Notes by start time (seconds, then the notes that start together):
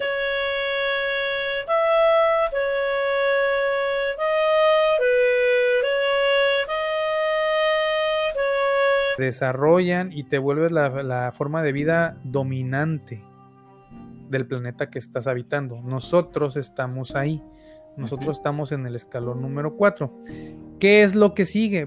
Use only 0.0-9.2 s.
0.00 C#5
1.67 E5
2.52 C#5
4.17 D#5
4.99 B4
5.83 C#5
6.67 D#5
8.34 C#5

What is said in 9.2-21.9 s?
desarrollan y te vuelves la, forma de vida dominante del planeta que estás habitando. Nosotros estamos ahí. Nosotros estamos en el escalón número 4. ¿Qué es lo que sigue?